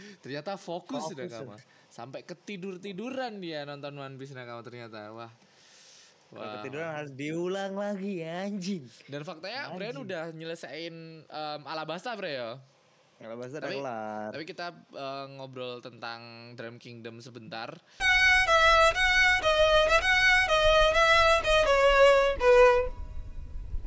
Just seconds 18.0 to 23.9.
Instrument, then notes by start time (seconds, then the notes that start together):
violin
18.00 F#5
18.46 E5
18.94 F#5
19.42 D#5
19.89 E5
20.01 F#5
20.48 D#5
20.94 E5
21.44 D#5
21.65 C#5
22.40 B4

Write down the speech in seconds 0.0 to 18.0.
ternyata fokus, Fokus ya. kamu sampai ketidur tiduran dia nonton One Piece kamu ternyata wah Wah. ketiduran harus diulang lagi anjing. dan faktanya Anjing. Brian udah nyelesain um, Alabasta Bre ya Kalau bahasa Tapi- kelar. tapi kita uh, ngobrol tentang Dream Kingdom sebentar